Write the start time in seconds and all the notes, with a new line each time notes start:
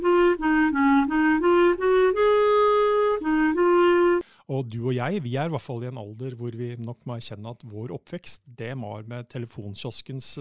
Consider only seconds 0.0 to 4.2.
0.00 F4
0.38 D#4
0.71 C#4
1.07 D#4
1.40 F4
1.77 F#4
2.13 G#4
3.20 D#4
3.53 F4